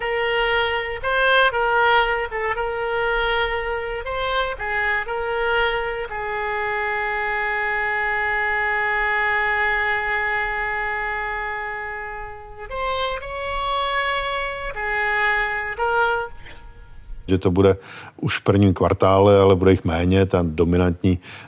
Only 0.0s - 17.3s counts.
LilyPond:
\new Staff \with { instrumentName = "oboe" } { \time 4/4 \tempo 4 = 118 ais'2 c''4 ais'4~ | ais'8 a'8 ais'2. | c''4 gis'4 ais'2 | gis'1~ |
gis'1~ | gis'1~ | gis'4 c''4 cis''2~ | cis''4 gis'2 ais'4 | }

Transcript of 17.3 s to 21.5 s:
že to bude už v prvním kvartále, ale bude jich méně. Ta dominantní